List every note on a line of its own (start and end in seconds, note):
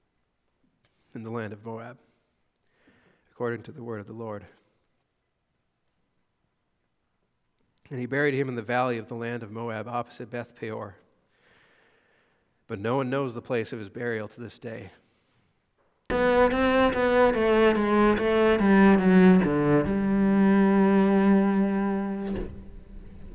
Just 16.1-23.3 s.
16.10 16.51 B3
16.51 16.93 C4
16.93 17.33 B3
17.33 17.75 A3
17.75 18.17 G#3
18.18 18.59 A3
18.59 18.98 G3
18.98 19.40 F#3
19.44 19.84 D3
19.84 22.34 G3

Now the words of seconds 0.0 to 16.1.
in the land of Moab, according to the word of the Lord. And he buried him in the valley of the land of Moab, opposite Beth Peor. But no one knows the place of his burial to this day.